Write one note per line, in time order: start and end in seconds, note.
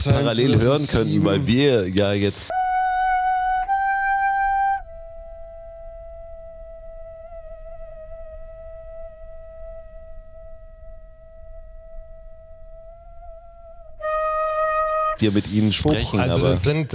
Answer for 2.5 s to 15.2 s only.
2.50 3.65 F#5
3.65 4.79 G5
4.79 14.00 E5
14.00 15.15 D#5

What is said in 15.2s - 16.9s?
hier mit ihnen sprechen. Also aber das sind